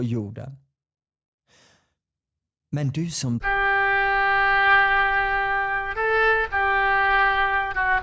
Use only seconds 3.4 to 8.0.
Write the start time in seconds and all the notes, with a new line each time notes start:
3.43 G4
5.95 A4
6.51 G4
7.74 F#4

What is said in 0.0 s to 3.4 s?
jorden. Men du som